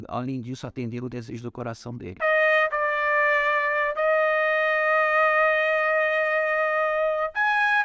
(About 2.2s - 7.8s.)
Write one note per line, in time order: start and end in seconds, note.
2.20 2.70 D#5
2.71 3.95 D5
3.95 7.33 D#5
7.34 7.84 G#5